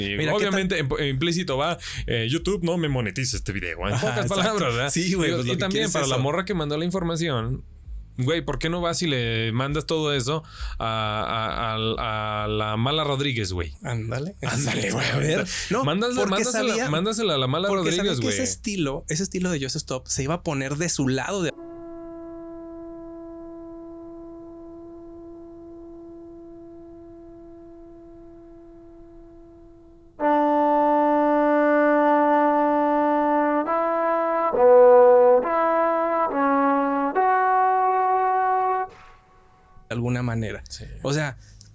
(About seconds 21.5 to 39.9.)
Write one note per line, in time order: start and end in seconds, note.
21.50 30.20 E4
30.20 33.65 D4
33.65 34.52 E4
34.55 35.42 B3
35.42 36.29 E4
36.29 37.14 C#4
37.14 38.88 F#4